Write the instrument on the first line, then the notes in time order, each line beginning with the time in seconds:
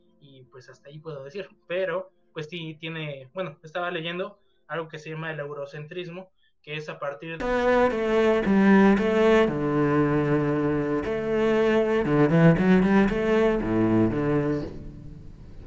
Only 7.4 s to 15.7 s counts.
cello
7.40 B3
7.90 A3
8.45 G3
8.98 A3
9.48 D3
11.04 A3
12.05 D3
12.29 E3
12.58 F#3
12.82 G3
13.09 A3
13.62 A2
14.10 D3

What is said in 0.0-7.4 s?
y pues hasta ahí puedo decir, pero pues sí tiene, bueno, estaba leyendo algo que se llama el eurocentrismo, que es a partir